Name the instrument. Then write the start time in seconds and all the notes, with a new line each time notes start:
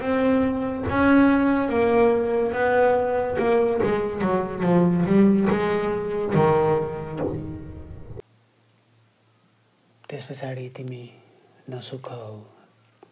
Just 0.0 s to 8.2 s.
double bass
0.00 C4
0.89 C#4
1.69 A#3
2.52 B3
3.38 A#3
3.83 G#3
4.21 F#3
4.62 F3
5.06 G3
5.49 G#3
6.35 D#3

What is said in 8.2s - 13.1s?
त्यस पछाडि तिमी न सुख हौ